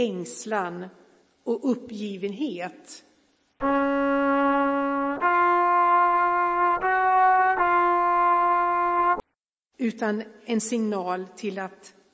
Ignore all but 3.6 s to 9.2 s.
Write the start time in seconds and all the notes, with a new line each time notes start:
3.61 C#4
5.20 F4
6.81 F#4
7.57 F4